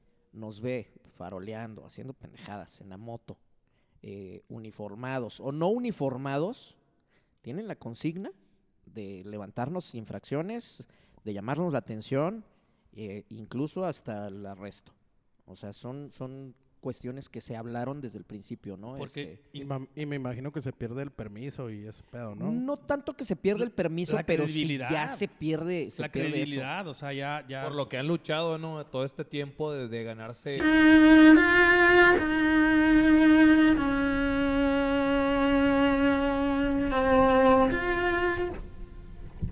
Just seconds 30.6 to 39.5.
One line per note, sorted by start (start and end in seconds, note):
30.60 31.36 D#4
31.36 32.15 F4
32.18 33.76 D#4
33.76 36.91 C#4
36.91 37.70 C4
37.71 38.49 F4